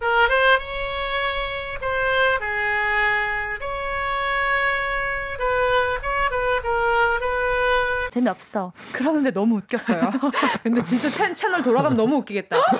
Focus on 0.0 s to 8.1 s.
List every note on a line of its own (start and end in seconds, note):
0.01 0.28 A#4
0.28 0.58 C5
0.58 1.78 C#5
1.81 2.40 C5
2.40 3.60 G#4
3.60 5.38 C#5
5.38 5.98 B4
6.02 6.31 C#5
6.31 6.61 B4
6.63 7.20 A#4
7.20 8.10 B4